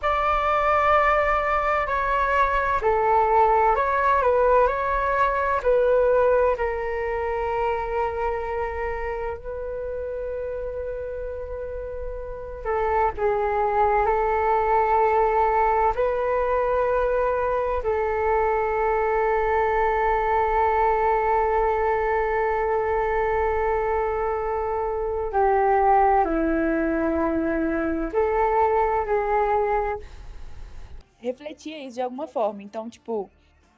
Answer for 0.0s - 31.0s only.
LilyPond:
\new Staff \with { instrumentName = "flute" } { \time 4/4 \tempo 4 = 64 d''2 cis''4 a'4 | cis''8 b'8 cis''4 b'4 ais'4~ | ais'2 b'2~ | b'4. a'8 gis'4 a'4~ |
a'4 b'2 a'4~ | a'1~ | a'2. g'4 | e'2 a'4 gis'4 | }